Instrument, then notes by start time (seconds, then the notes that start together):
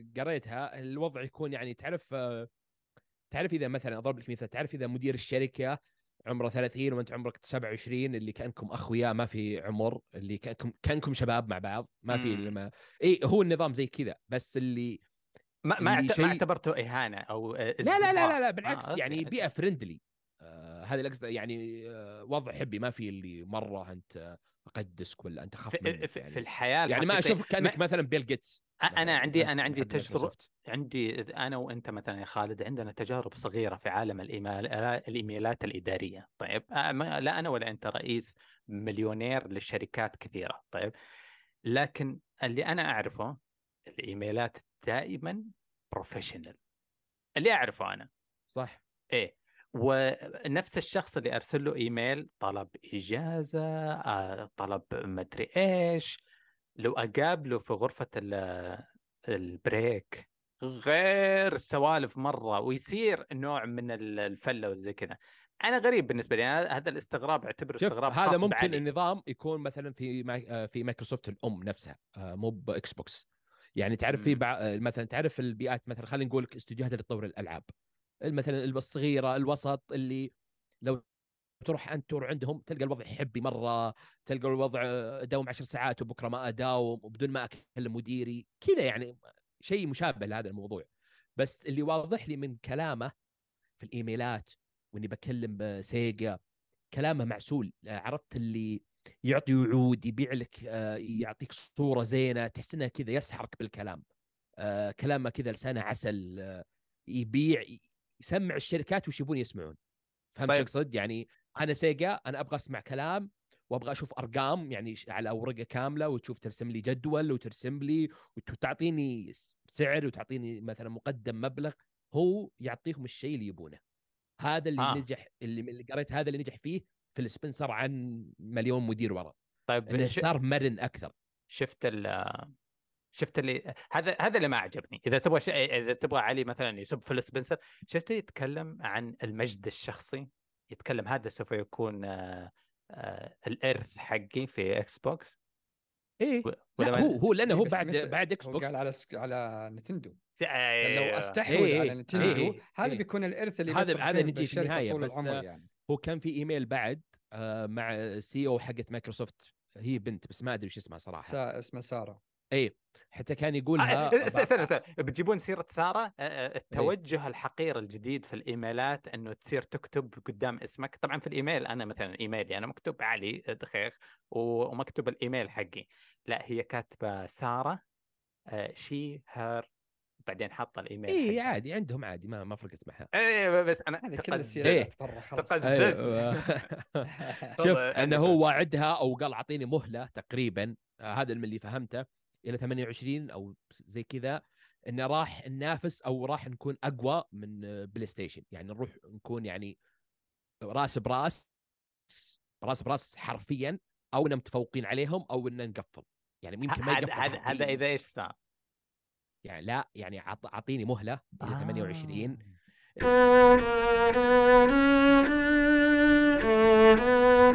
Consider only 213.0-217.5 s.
cello
213.02 B3
213.59 A#3
214.14 B3
214.69 C#4
215.26 D4
216.41 A3
216.98 B3